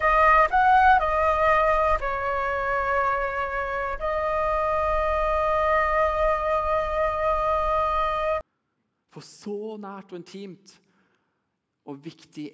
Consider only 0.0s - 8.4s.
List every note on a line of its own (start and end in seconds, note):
0.00 0.48 D#5
0.50 0.99 F#5
0.99 1.98 D#5
2.00 3.98 C#5
3.99 8.41 D#5